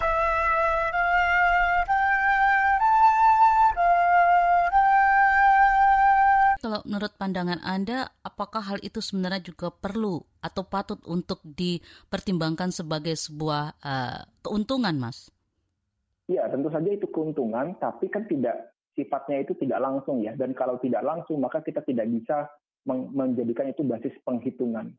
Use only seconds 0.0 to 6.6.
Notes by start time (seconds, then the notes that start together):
0.00 E5
0.92 F5
1.87 G5
2.79 A5
3.75 F5
4.69 G5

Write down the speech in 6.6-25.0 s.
kalau menurut pandangan Anda, apakah hal itu sebenarnya juga perlu atau patut untuk dipertimbangkan sebagai sebuah uh, keuntungan, Mas? Ya, tentu saja itu keuntungan, tapi kan tidak sifatnya itu tidak langsung ya. Dan kalau tidak langsung, maka kita tidak bisa menjadikan itu basis penghitungan.